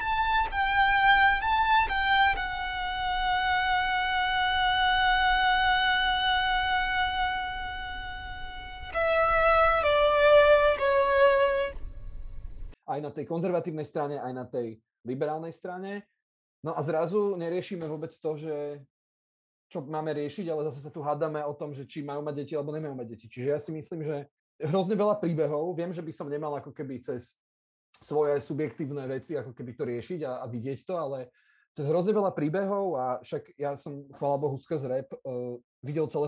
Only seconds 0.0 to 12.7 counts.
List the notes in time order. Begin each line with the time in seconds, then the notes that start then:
0.00 A5
0.51 G5
1.41 A5
1.88 G5
2.36 F#5
8.94 E5
9.83 D5
10.78 C#5